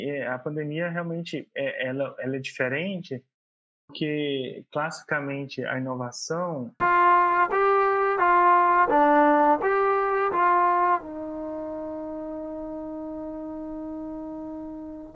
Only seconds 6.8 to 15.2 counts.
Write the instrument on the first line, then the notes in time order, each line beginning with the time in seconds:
trombone
6.80 F4
7.51 G4
8.18 F4
8.89 D4
9.62 G4
10.32 F4
11.01 D#4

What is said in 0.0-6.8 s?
é, a pandemia realmente é, ela, ela é diferente, porque classicamente a inovação,